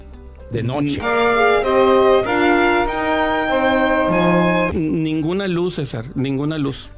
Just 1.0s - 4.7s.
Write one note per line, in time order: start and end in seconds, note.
1.00 1.61 A#3
1.00 1.31 A#4
1.00 1.62 D5
1.00 1.63 F5
1.36 1.63 G#4
1.61 2.23 C4
1.61 2.25 G4
1.61 2.24 C5
1.61 2.25 D#5
2.24 2.86 D4
2.24 2.87 F4
2.24 3.47 A#4
2.24 2.87 F5
2.86 3.47 D#4
2.86 4.71 D#4
2.86 4.11 G5
3.47 4.08 C4
3.47 4.71 C5
4.08 4.69 F3
4.08 4.71 G#5